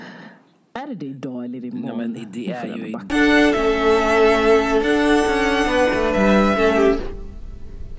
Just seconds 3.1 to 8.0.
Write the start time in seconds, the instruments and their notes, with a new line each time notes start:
3.10 cello D4, viola D4, violin A4 F#5
3.52 cello A3, viola C#4, violin E5
4.81 cello D4, viola D4, violin F#5
5.27 cello C#4
5.66 cello B3, violin B4
5.93 cello A3
6.13 cello G3, violin E5
6.56 cello A3, viola C#4, violin A4
6.75 violin G4